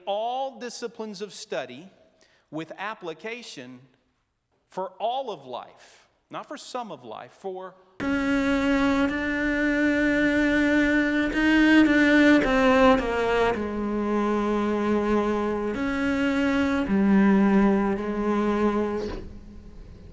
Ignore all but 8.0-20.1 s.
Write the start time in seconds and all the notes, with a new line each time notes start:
8.00 C#4
9.09 D4
11.33 D#4
11.86 D4
12.44 C4
12.98 A#3
13.54 G#3
15.74 C#4
16.87 G3
17.96 G#3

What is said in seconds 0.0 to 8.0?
all disciplines of study with application for all of life, not for some of life, for